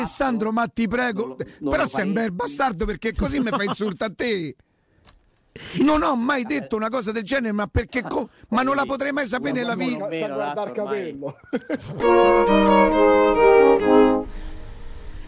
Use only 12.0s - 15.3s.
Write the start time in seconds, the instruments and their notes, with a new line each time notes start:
12.00 bassoon A#3, saxophone F4 A#4, violin C#5
12.22 bassoon G#3
12.46 bassoon G3, saxophone D#4, violin D#5
12.68 violin C#5
12.88 bassoon G#3, saxophone G#4, violin C5
13.34 bassoon D#3, saxophone G4, violin A#4
13.56 saxophone C#4
13.79 bassoon G#2, saxophone C4 D#4, violin G#4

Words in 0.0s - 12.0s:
Alessandro ma ti prego Non lo- non però sei un bel bastardo perché così mi fai insulto a te non ho mai detto una cosa del genere ma perché co- ma non la potrei mai sapere nella vita Sta guardare il capello.